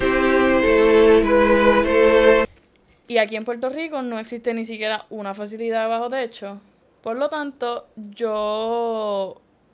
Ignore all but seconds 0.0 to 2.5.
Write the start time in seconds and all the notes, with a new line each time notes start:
0.00 C4 E4 G4 C5
0.61 A3 A4
1.22 G#3 B4
1.83 A3 A4 C5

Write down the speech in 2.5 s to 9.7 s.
Y aquí en Puerto Rico no existe ni siquiera una facilidad de bajo techo. Por lo tanto, yo